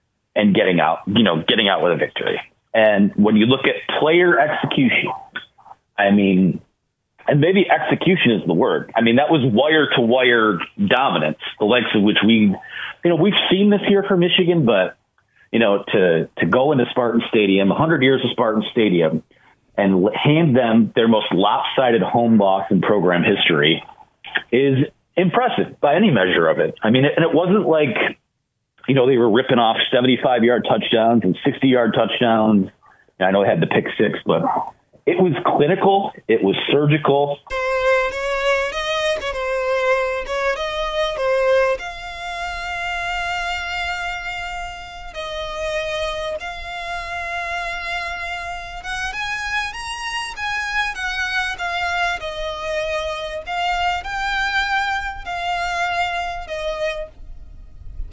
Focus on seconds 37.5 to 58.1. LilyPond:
\new Staff \with { instrumentName = "violin" } { \time 4/4 \tempo 4 = 98 c''4 cis''4 dis''8. cis''16 c''4~ | c''8 cis''8 dis''4 c''4 f''4~ | f''1~ | f''8 dis''2 f''4.~ |
f''2~ f''8 fis''8 gis''4 | ais''4 gis''4 fis''4 f''4 | dis''2 f''4 g''4~ | g''4 f''2 dis''4 | }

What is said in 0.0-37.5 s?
and getting out, you know, getting out with a victory. And when you look at player execution, I mean, and maybe execution is the word. I mean, that was wire to wire dominance, the likes of which we, you know, we've seen this here for Michigan, but you know, to to go into Spartan Stadium, 100 years of Spartan Stadium, and hand them their most lopsided home loss in program history is impressive by any measure of it. I mean, and it wasn't like, you know, they were ripping off 75 yard touchdowns and 60 yard touchdowns. And I know they had the pick six, but it was clinical, it was surgical.